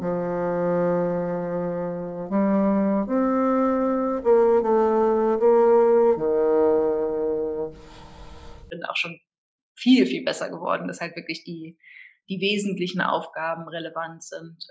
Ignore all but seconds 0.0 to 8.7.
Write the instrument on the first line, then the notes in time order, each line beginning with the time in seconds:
bassoon
0.00 F3
2.29 G3
3.06 C4
4.23 A#3
4.62 A3
5.39 A#3
6.16 D#3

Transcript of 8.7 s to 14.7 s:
bin auch schon viel, viel besser geworden, dass halt wirklich die, die wesentlichen Aufgaben relevant sind.